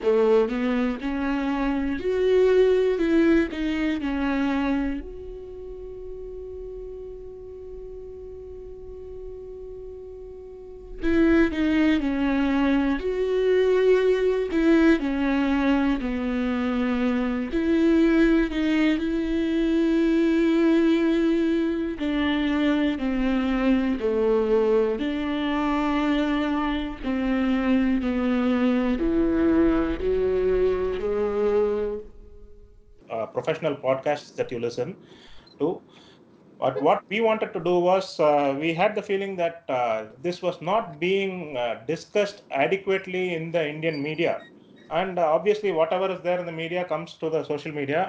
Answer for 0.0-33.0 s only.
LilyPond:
\new Staff \with { instrumentName = "viola" } { \time 4/4 \tempo 4 = 60 a8 b8 cis'4 fis'4 e'8 dis'8 | cis'4 fis'2.~ | fis'2. e'8 dis'8 | cis'4 fis'4. e'8 cis'4 |
b4. e'4 dis'8 e'4~ | e'2 d'4 c'4 | a4 d'2 c'4 | b4 e4 fis4 gis4 | }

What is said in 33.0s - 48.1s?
professional podcasts that you listen to. But what we wanted to do was, uh, we had the feeling that uh, this was not being uh, discussed adequately in the Indian media. And obviously, whatever is there in the media comes to the social media.